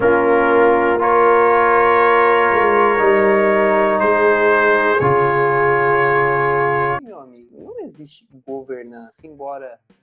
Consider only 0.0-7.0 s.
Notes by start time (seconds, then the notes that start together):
0.00 A#3 C#4 F4 A#4
0.98 F4 A#4 C#5
2.51 G#3
2.98 G3 D#4
3.99 G#3 G#4 C5
4.99 C#3 F4 C#5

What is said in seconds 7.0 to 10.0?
meu amigo, não existe governança, embora